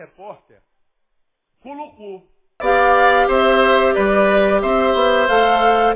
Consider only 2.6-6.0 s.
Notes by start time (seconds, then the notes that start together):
2.60 B3 G4 D5 F5
3.27 C4 C5 E5
3.94 G3 B4 D5
4.61 C4 C5 E5
4.94 B3
5.27 A3 A4 F5